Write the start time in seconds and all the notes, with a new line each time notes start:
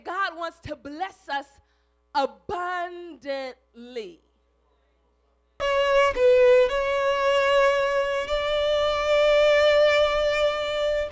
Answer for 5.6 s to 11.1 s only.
5.60 C#5
6.15 B4
6.69 C#5
8.27 D5